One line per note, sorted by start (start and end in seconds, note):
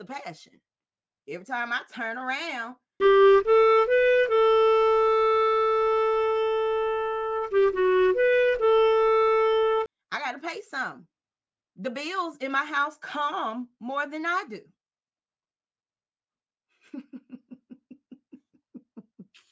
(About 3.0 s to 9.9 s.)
3.00 3.42 G4
3.44 3.87 A4
3.87 4.28 B4
4.28 7.49 A4
7.51 7.72 G4
7.72 8.14 F#4
8.14 8.57 B4
8.59 9.86 A4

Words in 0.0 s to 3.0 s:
a passion. Every time I turn around,